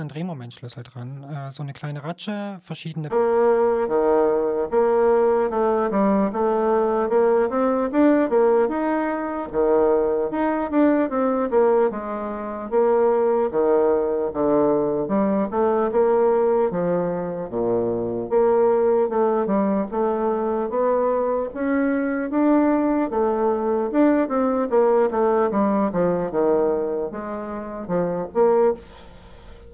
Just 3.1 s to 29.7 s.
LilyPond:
\new Staff \with { instrumentName = "bassoon" } { \time 4/4 \tempo 4 = 75 ais4 dis4 ais4 a8 g8 | a4 ais8 c'8 d'8 ais8 dis'4 | dis4 dis'8 d'8 c'8 ais8 gis4 | ais4 dis4 d4 g8 a8 |
ais4 f4 ais,4 ais4 | a8 g8 a4 b4 cis'4 | d'4 a4 d'8 c'8 ais8 a8 | g8 f8 dis4 gis4 f8 ais8 | }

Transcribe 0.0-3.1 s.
ein Drehmomentschlüssel dran. Äh, so eine kleine Ratsche, verschiedene